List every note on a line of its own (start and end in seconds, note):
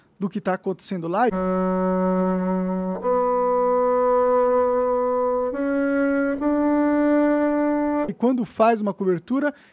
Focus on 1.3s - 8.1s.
1.30 2.99 F#3
3.01 5.51 B3
5.51 6.36 C#4
6.39 8.08 D4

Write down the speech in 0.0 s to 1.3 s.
do que está acontecendo lá.